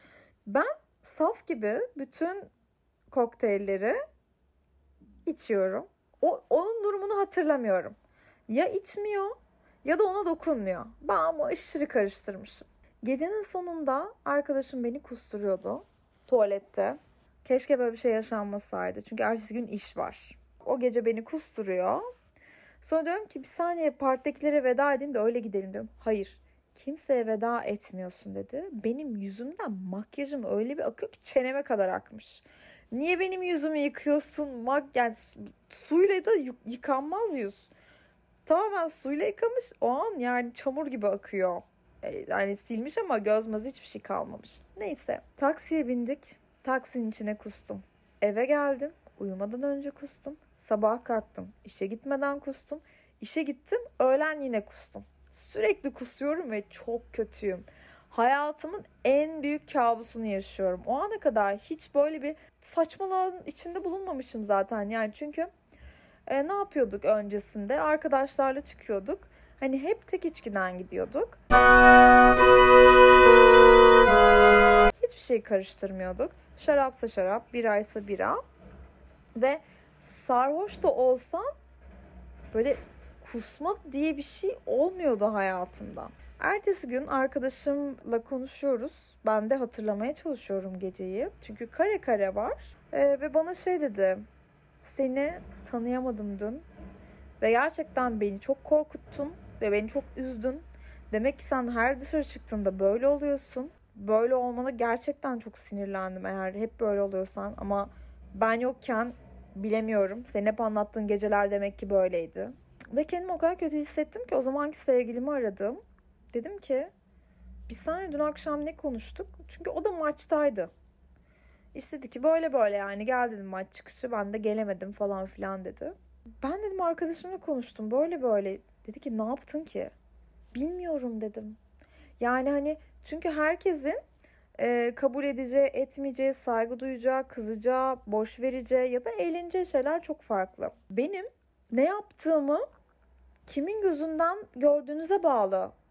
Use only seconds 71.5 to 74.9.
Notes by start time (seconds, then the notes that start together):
71.50 B2 B3 F#4 D#5
72.36 B3 F#4 B4
73.23 A#3
74.05 G#3 G#4 F5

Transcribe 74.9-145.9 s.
Hiçbir şey karıştırmıyorduk. Şarapsa şarap, biraysa bira. Ve sarhoş da olsan böyle kusmak diye bir şey olmuyordu hayatımda. Ertesi gün arkadaşımla konuşuyoruz. Ben de hatırlamaya çalışıyorum geceyi. Çünkü kare kare var. Ee, ve bana şey dedi. Seni tanıyamadım dün. Ve gerçekten beni çok korkuttun. Ve beni çok üzdün. Demek ki sen her dışarı çıktığında böyle oluyorsun. Böyle olmana gerçekten çok sinirlendim eğer hep böyle oluyorsan. Ama ben yokken bilemiyorum. Senin hep anlattığın geceler demek ki böyleydi. Ve kendimi o kadar kötü hissettim ki o zamanki sevgilimi aradım. Dedim ki bir saniye dün akşam ne konuştuk? Çünkü o da maçtaydı. İstedi ki böyle böyle yani gel dedim maç çıkışı ben de gelemedim falan filan dedi. Ben dedim arkadaşımla konuştum böyle böyle. Dedi ki ne yaptın ki? Bilmiyorum dedim. Yani hani çünkü herkesin e, kabul edeceği, etmeyeceği, saygı duyacağı, kızacağı, boş vereceği ya da eğleneceği şeyler çok farklı. Benim ne yaptığımı kimin gözünden gördüğünüze bağlı